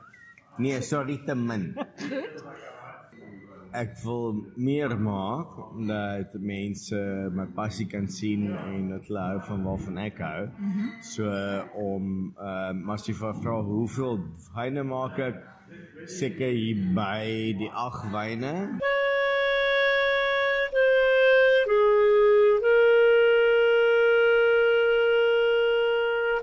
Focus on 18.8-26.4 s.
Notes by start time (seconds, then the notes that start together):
18.80 C#5
20.71 C5
21.66 G#4
22.61 A#4